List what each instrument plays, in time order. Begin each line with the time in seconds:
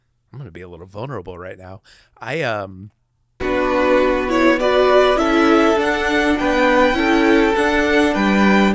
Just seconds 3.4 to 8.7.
3.40 cello B3, viola D4, violin F#4 B4
4.28 viola E4, violin C#5
4.59 viola F#4, violin B4 D5
5.15 cello C#4, viola E4, violin A4 E5
5.75 cello D4, viola D4, violin F#5
6.38 cello B3, violin B4 G5
6.93 cello C#4, viola E4, violin A4
7.55 cello D4, viola D4, violin F#5
8.14 cello G3, violin B4 G5